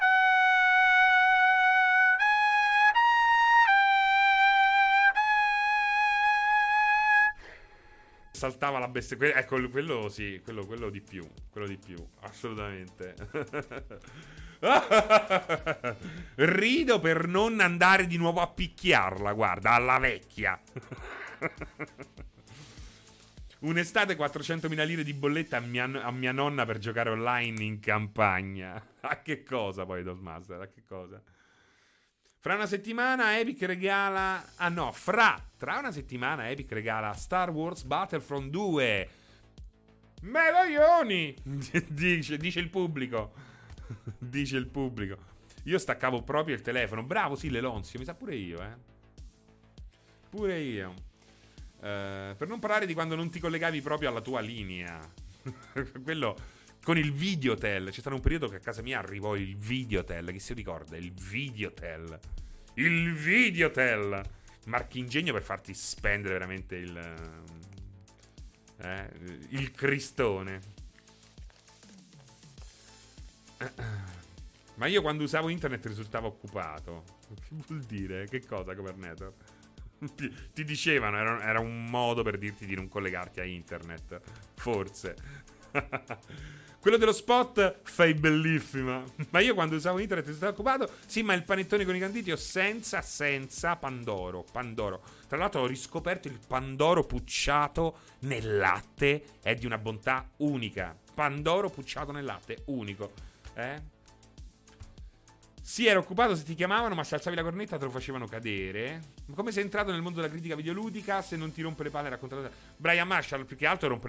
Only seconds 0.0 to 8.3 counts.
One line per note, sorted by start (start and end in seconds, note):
0.00 2.19 F#5
2.19 2.92 G#5
2.94 3.67 A#5
3.67 5.13 G5
5.14 7.34 G#5